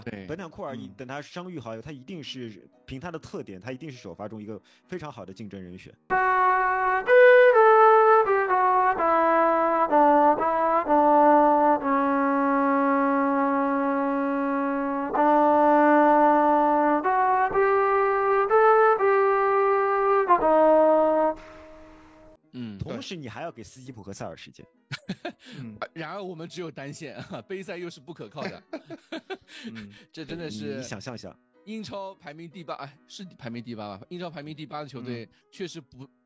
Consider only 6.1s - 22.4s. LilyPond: \new Staff \with { instrumentName = "trombone" } { \time 4/4 \tempo 4 = 126 fis'2 b'4 a'4~ | a'8 g'8 fis'4 e'2 | d'4 e'4 d'2 | cis'1~ |
cis'2. d'4~ | d'2. fis'4 | g'2 a'4 g'4~ | g'4.~ g'16 f'16 dis'2 | }